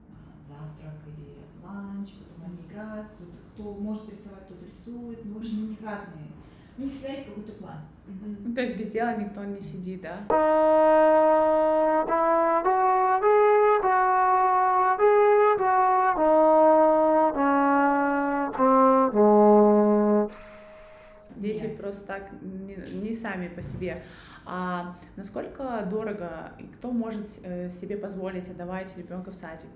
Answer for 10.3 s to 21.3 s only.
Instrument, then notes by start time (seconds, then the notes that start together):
trombone
10.30 D#4
12.08 E4
12.64 F#4
13.21 G#4
13.82 F#4
14.98 G#4
15.58 F#4
16.16 D#4
17.33 C#4
18.57 C4
19.11 G#3